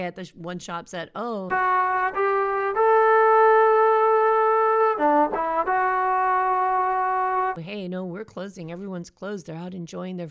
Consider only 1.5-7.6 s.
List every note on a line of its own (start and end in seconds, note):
1.50 2.13 F#4
2.14 2.75 G4
2.75 4.98 A4
4.98 5.30 D4
5.34 5.66 E4
5.66 7.56 F#4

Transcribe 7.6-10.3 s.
hey, no, we're closing. Everyone's closed. They're out enjoying their